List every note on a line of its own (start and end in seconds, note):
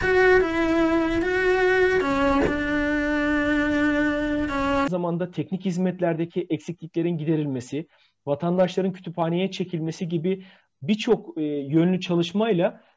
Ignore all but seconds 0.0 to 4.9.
0.01 0.40 F#4
0.40 1.21 E4
1.22 2.00 F#4
2.00 2.41 C#4
2.46 4.49 D4
4.49 4.88 C#4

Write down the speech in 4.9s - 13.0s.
zamanda teknik hizmetlerdeki eksikliklerin giderilmesi, vatandaşların kütüphaneye çekilmesi gibi birçok e, yönlü çalışmayla